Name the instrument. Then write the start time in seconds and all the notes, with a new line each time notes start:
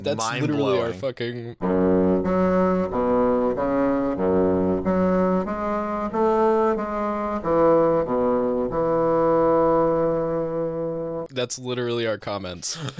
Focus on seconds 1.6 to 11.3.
bassoon
1.61 F#2
2.23 F#3
2.90 B2
3.55 C#3
4.16 F#2
4.84 F#3
5.45 G#3
6.12 A3
6.76 G#3
7.42 E3
8.04 B2
8.69 E3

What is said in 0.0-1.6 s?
That's literally our fucking.